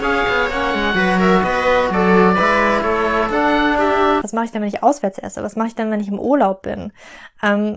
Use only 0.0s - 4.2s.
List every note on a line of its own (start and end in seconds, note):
0.00 0.23 C#4
0.00 0.49 G#4
0.00 0.95 C#5
0.00 0.50 F5
0.28 0.50 B3
0.50 0.73 A#3
0.50 0.94 C#4
0.50 1.20 F#5
0.73 0.94 G#3
0.94 1.41 F#3
0.94 2.34 F#4
0.94 1.19 B4
1.19 1.42 A#4
1.19 1.42 E5
1.42 1.89 B3
1.42 1.91 B4
1.42 1.89 D#5
1.89 2.36 F#3
1.89 2.34 A4
1.89 2.82 D5
2.34 2.82 G#3
2.34 3.31 E4
2.34 2.81 B4
2.82 3.29 A3
2.82 3.76 A4
2.82 3.28 C#5
3.29 4.22 D4
3.29 3.78 F#5
3.77 4.22 G4
3.77 4.22 E5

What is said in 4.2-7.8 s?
was mache ich denn, wenn ich auswärts esse? Was mache ich denn, wenn ich im Urlaub bin? Ähm,